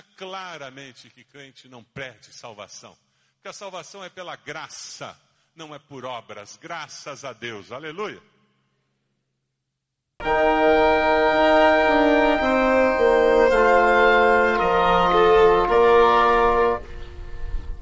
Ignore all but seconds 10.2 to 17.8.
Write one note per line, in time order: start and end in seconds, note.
10.20 11.32 D#3
10.20 13.50 D#4
10.20 12.38 A#4
10.20 13.50 G5
11.32 11.86 D#4
11.87 12.40 D4
12.40 12.94 C4
12.40 14.56 C5
12.97 13.51 A#3
13.50 14.60 A3
13.50 16.82 F4
13.50 14.58 F5
14.56 15.68 F3
14.56 15.11 A#4
14.56 15.67 D#5
15.12 15.67 A4
15.67 16.77 A#3
15.67 16.76 A#4
15.67 16.79 D5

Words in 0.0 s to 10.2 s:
claramente que crente não perde salvação. Porque a salvação é pela graça, não é por obras. Graças a Deus. Aleluia.